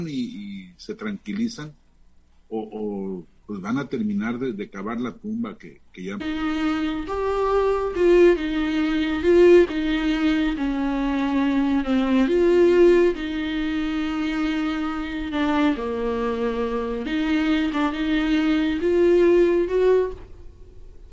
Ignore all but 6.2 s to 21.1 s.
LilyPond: \new Staff \with { instrumentName = "viola" } { \time 4/4 \tempo 4 = 138 dis'2 g'2 | f'4 dis'2 f'4 | dis'2 cis'2~ | cis'4 c'4 f'2 |
dis'1~ | dis'4 d'4 ais2~ | ais4 dis'4. d'8 dis'4~ | dis'4 f'2 fis'4 | }